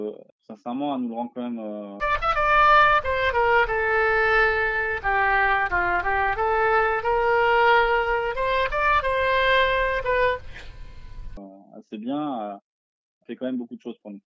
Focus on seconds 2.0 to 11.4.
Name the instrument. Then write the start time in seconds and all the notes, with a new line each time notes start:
oboe
2.00 D5
2.21 E5
2.35 D5
3.04 C5
3.33 A#4
3.67 A4
5.03 G4
5.70 F4
6.03 G4
6.36 A4
7.02 A#4
8.35 C5
8.71 D5
9.02 C5
10.04 B4